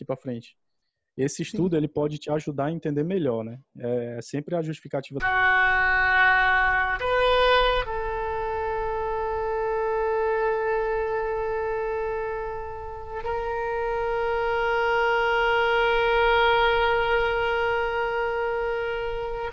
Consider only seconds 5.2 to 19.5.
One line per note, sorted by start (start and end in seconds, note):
5.20 6.99 F#4
7.00 7.85 B4
7.85 13.22 A4
13.24 19.50 A#4